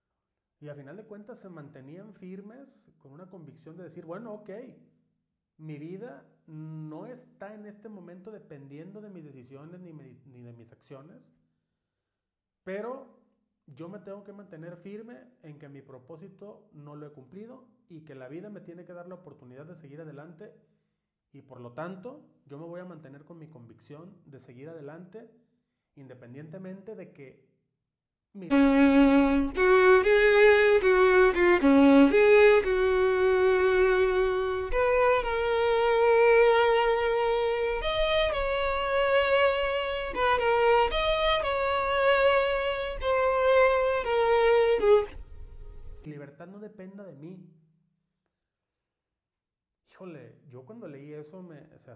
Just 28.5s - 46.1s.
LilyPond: \new Staff \with { instrumentName = "violin" } { \time 4/4 \tempo 4 = 116 cis'2 fis'4 gis'4~ | gis'8 fis'4 f'8 cis'4 gis'4 | fis'1 | b'4 ais'2.~ |
ais'2 dis''4 cis''4~ | cis''2~ cis''8 b'8 ais'4 | dis''4 cis''2. | c''2 ais'4. gis'8 | }